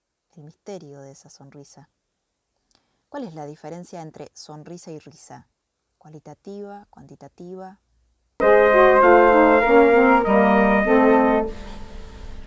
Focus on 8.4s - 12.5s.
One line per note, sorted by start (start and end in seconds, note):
8.40 9.01 G#3
8.40 8.70 G#4
8.40 9.60 C5
8.40 9.01 D#5
8.70 9.00 F#4
9.00 9.63 A3
9.00 9.30 F4
9.00 10.24 F5
9.30 9.61 D#4
9.60 10.26 A#3
9.60 9.93 C#4
9.60 10.83 A#4
9.93 10.23 C4
10.24 10.86 G3
10.24 10.84 A#3
10.24 11.46 D#5
10.84 11.47 A3
10.84 11.45 C4
10.84 11.47 A4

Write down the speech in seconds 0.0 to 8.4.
el misterio de esa sonrisa. ¿Cuál es la diferencia entre sonrisa y risa? Cualitativa, cuantitativa.